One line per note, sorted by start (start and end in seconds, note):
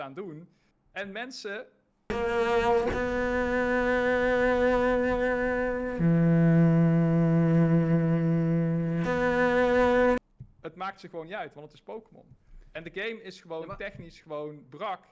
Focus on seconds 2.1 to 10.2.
2.10 2.87 A#3
2.93 5.99 B3
5.99 9.04 E3
9.04 10.18 B3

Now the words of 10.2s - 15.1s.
het maakt ze gewoon niet uit, want het is Pokémon. En de game is gewoon Ja, maar- technisch gewoon brak.